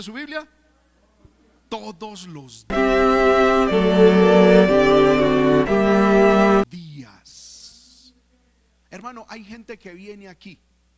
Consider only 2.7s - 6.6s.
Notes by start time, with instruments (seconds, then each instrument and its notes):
2.70 cello C4, viola C4, violin G4 E5
3.66 cello F#3, viola A3, violin A4 D5
4.20 viola A#3
4.67 cello D3, viola C4, violin G4
5.18 violin F#4
5.66 cello G3, viola A#3, violin G4 E5